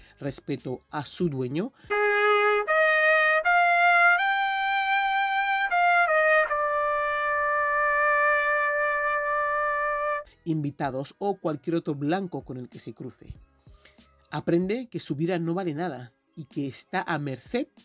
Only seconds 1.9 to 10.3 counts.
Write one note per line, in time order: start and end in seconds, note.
1.90 2.66 G#4
2.67 3.43 D#5
3.44 4.18 F5
4.18 5.69 G5
5.70 6.07 F5
6.07 6.45 D#5
6.49 10.25 D5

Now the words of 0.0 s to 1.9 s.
respeto a su dueño,